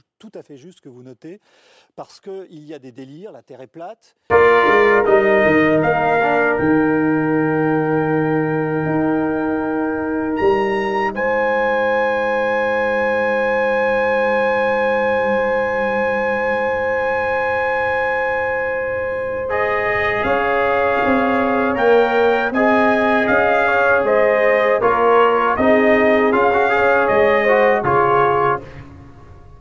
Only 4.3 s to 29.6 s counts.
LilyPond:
<<
  \new Staff \with { instrumentName = "trumpet" } { \time 4/4 \tempo 4 = 79 d''4 dis''4 f''4 g''4~ | g''1 | ais''4 gis''2.~ | gis''1~ |
gis''1 | dis''4 f''2 g''4 | gis''4 f''4 dis''4 cis''4 | dis''4 f''4 dis''4 cis''4 | }
  \new Staff \with { instrumentName = "horn" } { \time 4/4 ais'1~ | ais'1~ | ais'4 c''2.~ | c''1~ |
c''1~ | c''4 cis''2. | dis''4. cis''8 c''4 ais'4 | gis'4. cis''4 c''8 gis'4 | }
  \new Staff \with { instrumentName = "trombone" } { \time 4/4 f'4 dis'4. d'8 dis'4~ | dis'1~ | dis'1~ | dis'1~ |
dis'1 | gis'2. ais'4 | gis'2. f'4 | dis'4 f'16 fis'16 gis'4 fis'8 f'4 | }
  \new Staff \with { instrumentName = "tuba" } { \time 4/4 ais8 gis8 g8 dis8 ais4 dis4~ | dis2 dis'2 | g4 gis2.~ | gis1~ |
gis1~ | gis4 cis'4 c'4 ais4 | c'4 cis'4 gis4 ais4 | c'4 cis'4 gis4 cis4 | }
>>